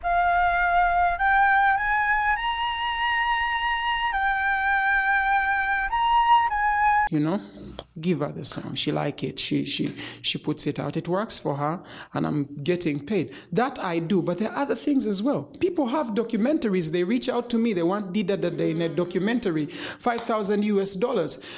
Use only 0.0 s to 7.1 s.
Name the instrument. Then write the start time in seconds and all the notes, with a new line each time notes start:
flute
0.02 F5
1.18 G5
1.76 G#5
2.36 A#5
4.12 G5
5.89 A#5
6.49 G#5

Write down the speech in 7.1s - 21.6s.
You know, give her the song. She like it. She she she puts it out. It works for her, and I'm getting paid. That I do. But there are other things as well. People have documentaries. They reach out to me. They want did that in a documentary, five thousand US dollars.